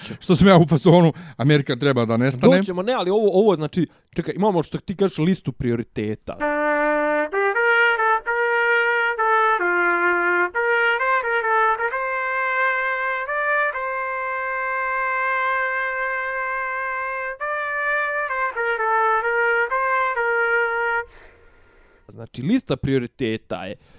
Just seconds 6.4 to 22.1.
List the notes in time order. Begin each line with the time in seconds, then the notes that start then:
6.40 D4
7.32 G4
7.54 A#4
7.97 A4
8.26 A#4
9.17 A4
9.59 F4
10.54 A#4
10.99 C5
11.23 A#4
11.42 A4
11.78 A#4
11.91 C5
13.26 D5
13.73 C5
17.39 D5
18.29 C5
18.55 A#4
18.78 A4
19.22 A#4
19.70 C5
20.15 A#4